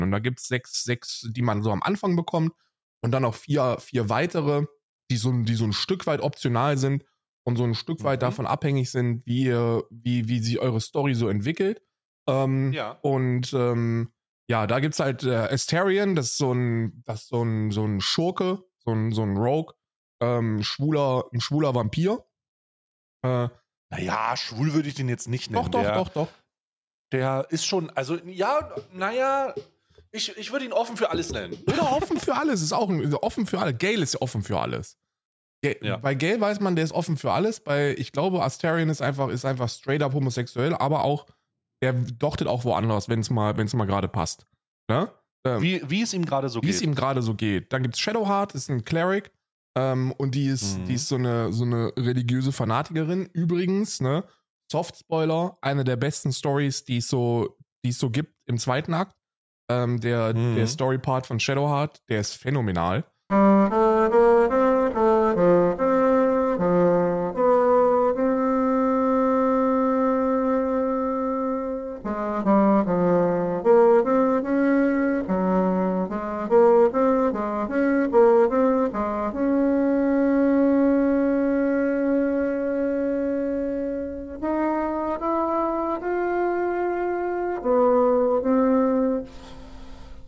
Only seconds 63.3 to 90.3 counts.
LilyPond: \new Staff \with { instrumentName = "bassoon" } { \time 4/4 \tempo 4 = 74 g8 a8 ais8 c'8 a8 f8 c'4 | f4 b4 c'2~ | c'2~ c'8. gis8 g8 f16~ | f8. ais8 c'8 cis'4 fis4 gis16~ |
gis16 ais8 c'8 gis8 cis'8 ais8 c'8 gis8 cis'16~ | cis'1~ | cis'2 dis'4 e'4 | f'2 b4 c'4 | }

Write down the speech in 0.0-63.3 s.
Und da gibt's sechs, sechs, die man so am Anfang bekommt. Und dann noch vier, vier weitere, die so, ein- die so ein Stück weit optional sind und so ein Stück weit Mhm. davon abhängig sind, wie, wie, wie sich eure Story so entwickelt. Ähm, Ja. Und ähm, ja, da gibt's halt äh, Asterion, das ist so ein, das ist so ein, so ein Schurke, so ein, so ein Rogue, ähm, schwuler, ein schwuler Vampir. Äh, Naja, schwul würde ich den jetzt nicht nennen. doch, doch, der, doch, doch. Der ist schon, also ja, naja, ich, ich würde ihn offen für alles nennen. Oder offen für alles, ist auch ein, offen für alles. Gale ist ja offen für alles. Ga- Ja. Bei Gale weiß man, der ist offen für alles. Bei, ich glaube, Asterion ist einfach, ist einfach straight up homosexuell, aber auch, der dochtet auch woanders, wenn es mal, mal gerade passt. Ne? Ähm, Wie, wie es ihm gerade so wie geht. es ihm gerade so geht. Dann gibt's Shadowheart, ist ein Cleric, ähm, und die ist, Mhm. die ist so eine, so eine religiöse Fanatikerin. Übrigens, ne, Soft Spoiler, eine der besten Stories, die es so, die es so gibt im zweiten Akt. Ähm, der, Mhm. der Story-Part von Shadowheart, der ist phänomenal.